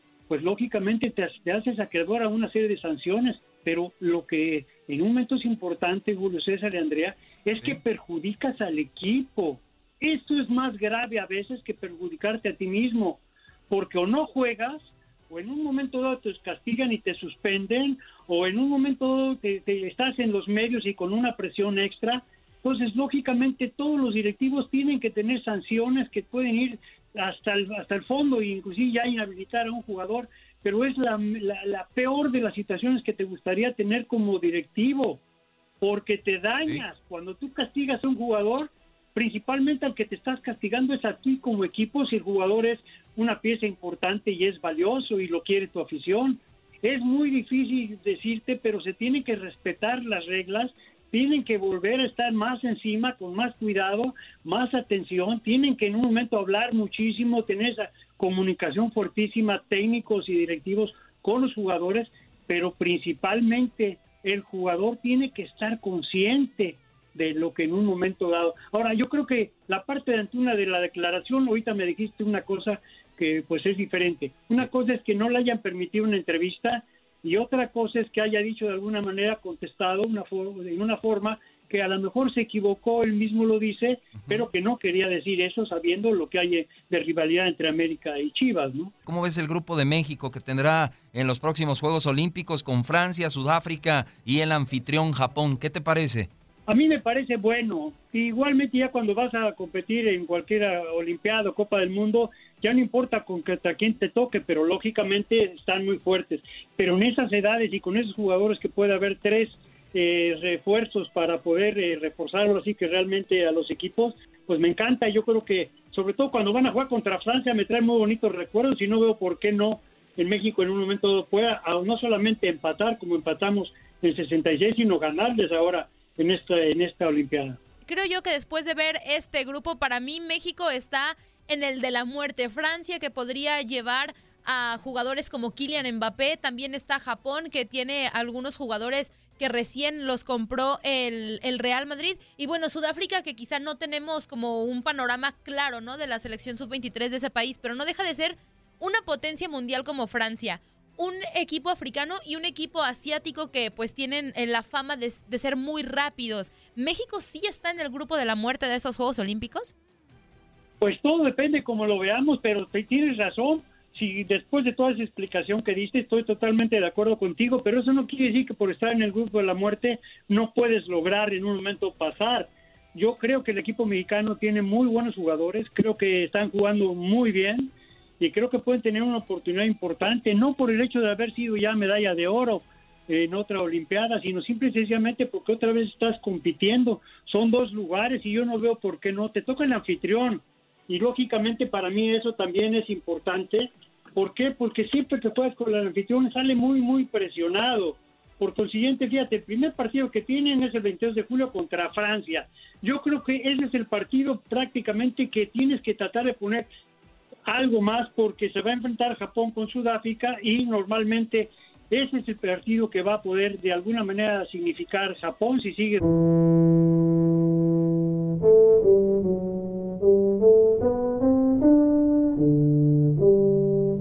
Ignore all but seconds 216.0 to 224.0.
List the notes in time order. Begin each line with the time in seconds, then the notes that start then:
216.00 E3
218.41 A3
218.82 G3
219.22 F#3
220.00 G3
220.40 A3
220.80 B3
221.20 C4
221.61 D4
222.36 D3
223.20 G3